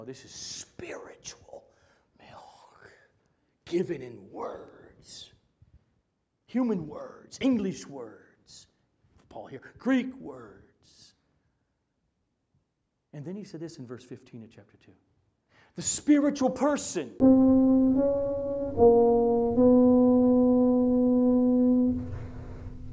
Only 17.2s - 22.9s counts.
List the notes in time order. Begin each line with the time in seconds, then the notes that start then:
17.20 C4
17.95 C#4
18.77 A#3
19.55 B3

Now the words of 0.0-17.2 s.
this is spiritual milk given in words, human words, English words. Paul here, Greek words. And then he said this in verse 15 of chapter 2. The spiritual person,